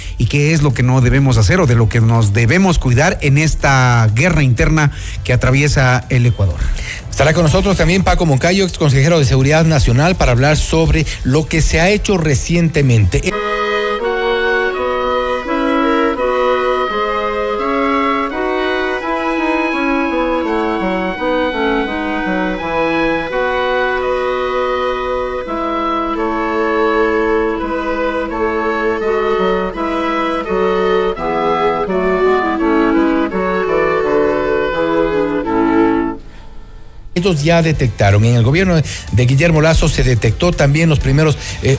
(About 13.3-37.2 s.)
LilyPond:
<<
  \new Staff \with { instrumentName = "oboe" } { \time 4/4 \tempo 4 = 84 dis''4 fis''4 dis''4 e''4 | dis''2 e''4 fis''4 | gis''2 fis''2~ | fis''4 gis''4 fis''4 dis''4~ |
dis''4 e''4 cis''2 | b'4 cis''4 dis''4 e''4 | dis''4 e''4 d''4 cis''8 b'8 | cis''8 d''8 b'2 a'4 | }
  \new Staff \with { instrumentName = "viola" } { \time 4/4 b'4 cis''4. b'4 ais'8 | b'4 c''4 cis''4 b'4~ | b'4 cis''2 b'4~ | b'1~ |
b'2 a'2 | b'4 a'2 b'4 | a'4 gis'4 fis'8. e'4~ e'16 | a'2 gis'4 e'4 | }
  \new Staff \with { instrumentName = "clarinet" } { \time 4/4 gis'4 fis'2 e'4 | fis'4 gis'2 fis'4 | e'2. dis'8 cis'8 | dis'4 e'4 fis'2~ |
fis'4 e'2.~ | e'2 fis'4 e'4 | fis'4 b4 a8 b8 cis'4 | fis'2 e'8 d'8 cis'4 | }
  \new Staff \with { instrumentName = "bassoon" } { \time 4/4 gis4 ais4 b4 cis'4 | b4 gis4 cis'4 dis'4 | e'8 dis'8 cis'8 b8 a8 fis8 b8 a8 | gis8 fis8 e4 b2~ |
b4 gis4 a2 | gis4 a4 gis8 fis8 gis4 | fis4 e4 fis8 gis8 a8 gis8 | fis8 e8 d4 e4 a,4 | }
>>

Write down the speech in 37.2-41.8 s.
Ellos ya detectaron, en el gobierno de Guillermo Lazo se detectó también los primeros eh,